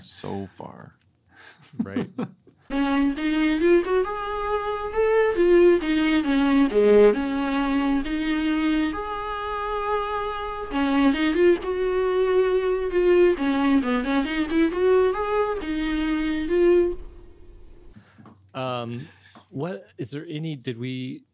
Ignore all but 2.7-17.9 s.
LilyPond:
\new Staff \with { instrumentName = "viola" } { \time 4/4 \tempo 4 = 135 cis'4 dis'4 f'8 fis'8 gis'4~ | gis'4 a'4 f'4 dis'4 | cis'4 gis4 cis'2 | dis'2 gis'2~ |
gis'2 cis'4 dis'8 f'8 | fis'2. f'4 | cis'4 b8 cis'8 dis'8 e'8 fis'4 | gis'4 dis'2 f'4 | }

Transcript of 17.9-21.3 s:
um, what is there any? Did we?